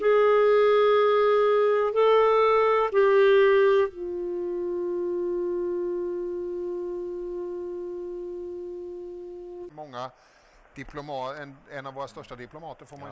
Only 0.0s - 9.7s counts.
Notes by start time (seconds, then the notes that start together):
0.00 G#4
1.93 A4
2.92 G4
3.88 F4